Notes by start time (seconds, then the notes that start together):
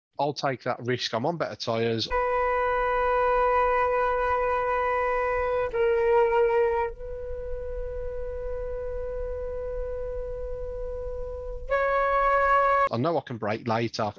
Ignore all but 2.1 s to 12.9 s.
2.10 B4
5.72 A#4
6.89 B4
11.69 C#5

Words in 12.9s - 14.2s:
I know I can brake later.